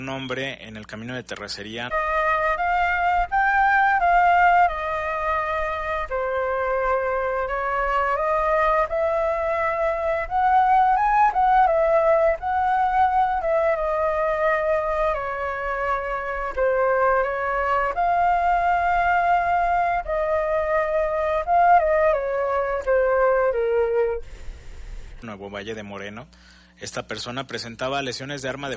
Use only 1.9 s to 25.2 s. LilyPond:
\new Staff \with { instrumentName = "flute" } { \time 4/4 \tempo 4 = 86 dis''4 f''4 g''4 f''4 | dis''2 c''2 | cis''4 dis''4 e''2 | fis''4 gis''8 fis''8 e''4 fis''4~ |
fis''8 e''8 dis''2 cis''4~ | cis''4 c''4 cis''4 f''4~ | f''2 dis''2 | f''8 dis''8 cis''4 c''4 ais'4 | }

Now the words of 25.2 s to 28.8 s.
Nuevo Valle de Moreno. Esta persona presentaba lesiones de arma de